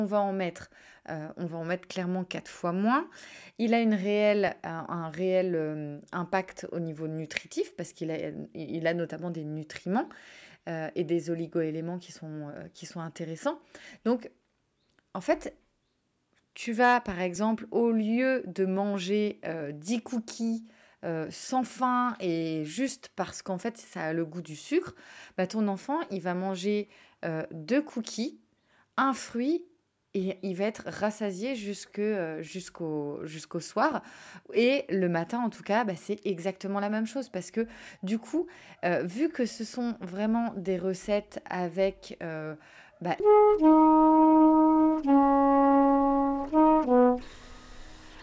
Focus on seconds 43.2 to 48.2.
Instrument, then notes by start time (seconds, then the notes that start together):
saxophone
43.20 G#4
43.56 D#4
45.00 C#4
46.49 D#4
46.84 B3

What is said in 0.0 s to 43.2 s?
va en mettre, euh, on va en mettre clairement quatre fois moins. Il a une réelle, un, réel euh, impact au niveau nutritif parce qu'il a, notamment des nutriments euh, et des oligoéléments qui sont, qui sont intéressants. Donc, en fait, tu vas par exemple, au lieu de manger 10 cookies, sans faim et juste parce qu'en fait ça a le goût du sucre, bah, ton enfant il va manger euh, deux cookies, un fruit et il va être rassasié euh, jusqu'au soir. Et le matin, en tout cas, bah, c'est exactement la même chose parce que du coup, euh, vu que ce sont vraiment des recettes avec bah,